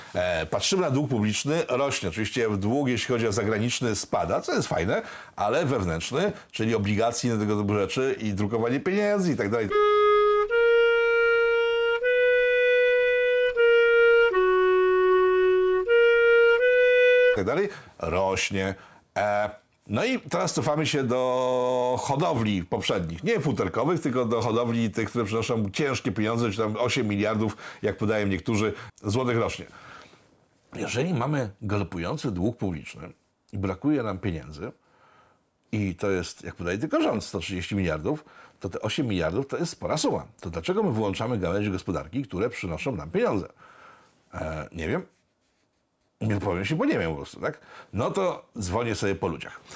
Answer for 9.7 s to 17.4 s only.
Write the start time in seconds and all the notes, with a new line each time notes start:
9.70 G#4
10.49 A#4
12.01 B4
13.55 A#4
14.31 F#4
15.85 A#4
16.59 B4